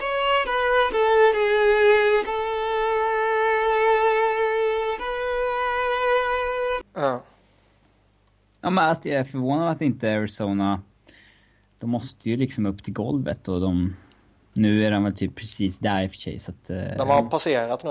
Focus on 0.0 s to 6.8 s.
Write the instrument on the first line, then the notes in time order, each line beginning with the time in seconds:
violin
0.00 C#5
0.45 B4
0.92 A4
1.33 G#4
2.25 A4
4.99 B4